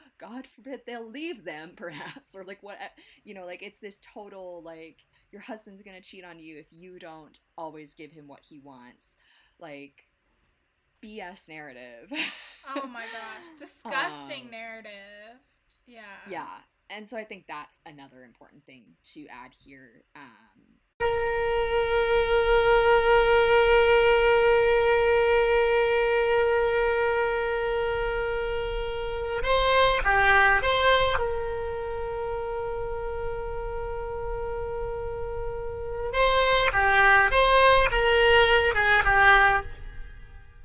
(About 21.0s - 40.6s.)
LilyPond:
\new Staff \with { instrumentName = "oboe" } { \time 4/4 \tempo 4 = 103 ais'1~ | ais'1~ | ais'1~ | ais'2~ ais'8 c''4 g'8~ |
g'8 c''4 ais'2~ ais'8~ | ais'1~ | ais'2 c''4 g'4 | c''4 ais'4. gis'8 g'4 | }